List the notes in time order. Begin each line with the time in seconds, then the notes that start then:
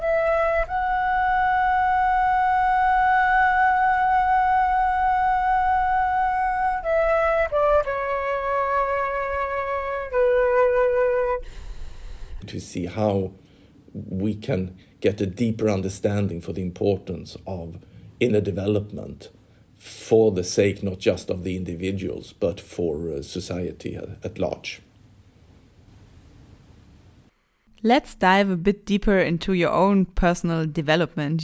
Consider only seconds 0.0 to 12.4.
0.00 E5
0.67 F#5
6.83 E5
7.51 D5
7.84 C#5
10.11 B4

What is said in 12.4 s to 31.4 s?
to see how we can get a deeper understanding for the importance of inner development for the sake not just of the individuals but for uh, society at large. Let's dive a bit deeper into your own personal development.